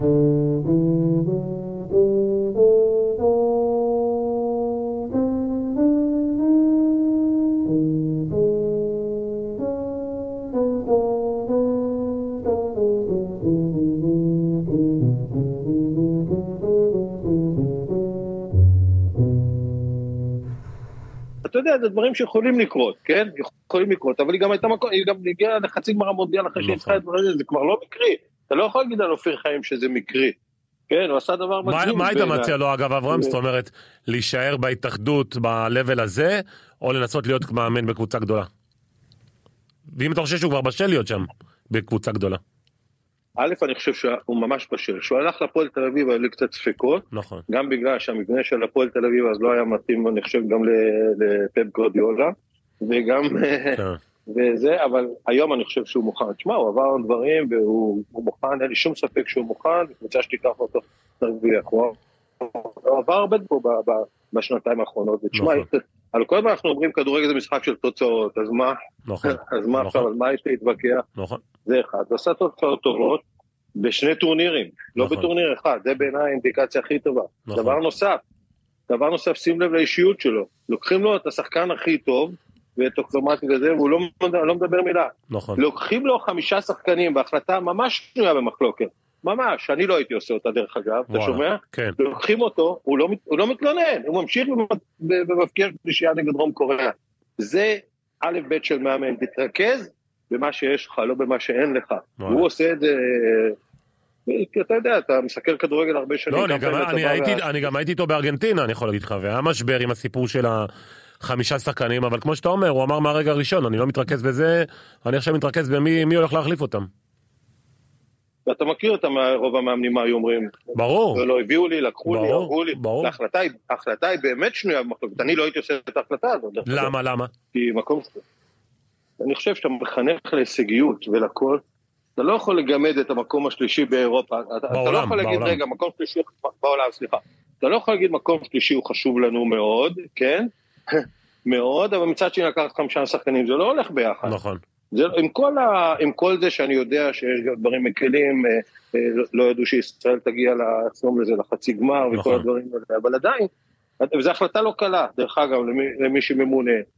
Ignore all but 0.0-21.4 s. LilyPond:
\new Staff \with { instrumentName = "tuba" } { \time 4/4 \tempo 4 = 94 d4 e4 fis4 g4 | a4 ais2. | c'4 d'4 dis'2 | dis4 gis2 cis'4~ |
cis'8 b8 ais4 b4. ais8 | gis8 fis8 e8 dis8 e4 dis8 b,8 | cis8 dis8 e8 fis8 gis8 fis8 e8 cis8 | fis4 fis,4 b,2 | }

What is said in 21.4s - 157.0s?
אתה יודע, זה דברים שיכולים לקרות, כן? יכולים לקרות, אבל היא גם הייתה מקום, היא גם הגיעה לחצי גמר המונדיאל אחרי שהיא נכון. ניצחה את ברזיל, זה כבר לא מקרי. אתה לא יכול להגיד על אופיר חיים שזה מקרי. כן, הוא עשה דבר מדהים. מה היית. מציע לו אגב אברהם? אה. זאת אומרת, להישאר בהתאחדות ב-level הזה, או לנסות להיות מאמן בקבוצה גדולה? ואם אתה חושב שהוא כבר בשל להיות שם, בקבוצה גדולה. א', אני חושב שהוא ממש בשל. כשהוא הלך לפועל תל אביב היו לי קצת ספקות, נכון. גם בגלל שהמבנה של הפועל תל אביב אז לא היה מתאים, אני חושב, גם לפפ גורדיולה, וגם... וזה, אבל היום אני חושב שהוא מוכן. תשמע, הוא עבר דברים והוא הוא מוכן, אין לי שום ספק שהוא מוכן, קבוצה שתיקח אותו תרוויח. הוא עבר הרבה פה בשנתיים האחרונות, ותשמע, נכון. על כל הזמן אנחנו אומרים כדורגל זה משחק של תוצאות, אז מה, נכון. אז מה נכון. עכשיו, על מה יש להתווכח? נכון. זה אחד, עשה תוצאות טובות בשני טורנירים, לא נכון. בטורניר אחד, זה בעיניי האינדיקציה הכי טובה. דבר נוסף, דבר נוסף, שים לב לאישיות שלו, לוקחים לו את השחקן הכי טוב, ואת אוקטומטי וזה, והוא לא, לא מדבר מילה. נכון. לוקחים לו חמישה שחקנים בהחלטה ממש שנויה במחלוקת, ממש, אני לא הייתי עושה אותה דרך אגב, אתה וואלה. שומע? כן. לוקחים אותו, הוא לא, הוא לא מתלונן, הוא ממשיך במבקיע שלישייה נגד דרום קוריאה. זה א' ב' של מאמן, תתרכז במה שיש לך, לא במה שאין לך. וואלה. הוא עושה את זה, אה, כי אתה יודע, אתה מסקר כדורגל הרבה שנים. לא, אני גם- אני אתה הייתי- אני גם הייתי איתו בארגנטינה, אני יכול להגיד לך, והיה משבר עם הסיפור של החמישה שחקנים, אבל כמו שאתה אומר, הוא אמר מהרגע הראשון, אני לא מתרכז בזה, אני עכשיו מתרכז במי מי הולך להחליף אותם. ואתה מכיר את רוב המאמנים מה היו אומרים. ברור. לא הביאו לי, לקחו לי, ברור, הרגו לי. ברור. ההחלטה היא- ההחלטה היא באמת שנויה במחלוקת, אני לא הייתי עושה את ההחלטה הזאת. למה, למה? כי מקום... אני חושב שאתה מחנך להישגיות ולכל, אתה לא יכול לגמד את המקום השלישי באירופה. אתה, אתה לא בעולם, יכול להגיד, בעולם. רגע, מקום שלישי, בעולם, סליחה. אתה לא יכול להגיד מקום שלישי הוא חשוב לנו מאוד, כן? מאוד, אבל מצד שני לקחת חמישה שחקנים, זה לא הולך ביחד. נכון. זה, עם, כל ה, עם כל זה שאני יודע שיש גם דברים מקלים, אה, אה, לא, ידעו שישראל תגיע לעצום לזה לחצי גמר וכל נכון. הדברים האלה, אבל עדיין, וזו החלטה לא קלה, דרך אגב, למי, למי שממונה,